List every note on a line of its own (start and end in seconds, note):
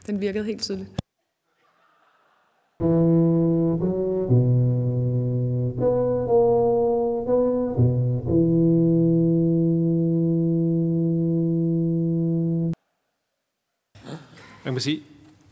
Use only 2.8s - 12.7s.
2.80 3.79 E3
3.79 4.29 F#3
4.29 5.77 B2
5.80 6.27 B3
6.27 7.26 A#3
7.26 7.76 B3
7.76 8.26 B2
8.27 12.74 E3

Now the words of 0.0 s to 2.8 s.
Den virkede helt tydeligt.